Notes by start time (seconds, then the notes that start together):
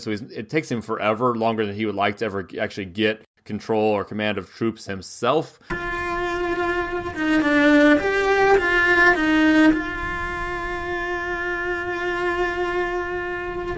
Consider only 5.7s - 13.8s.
5.70 F4
7.14 D#4
7.41 D4
7.99 G4
8.57 F4
9.14 D#4
9.72 F4